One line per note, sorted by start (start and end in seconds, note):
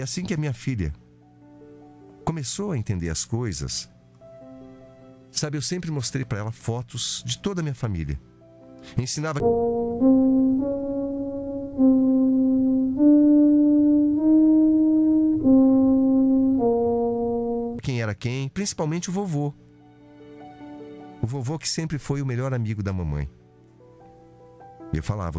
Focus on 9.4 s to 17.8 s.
9.40 9.99 A#3
9.99 10.58 C4
10.58 11.77 C#4
11.77 12.97 C4
12.97 14.17 D4
14.17 15.37 D#4
15.43 16.58 C4
16.58 17.78 A#3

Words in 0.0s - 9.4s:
assim que a minha filha começou a entender as coisas, sabe, eu sempre mostrei para ela fotos de toda a minha família. Ensinava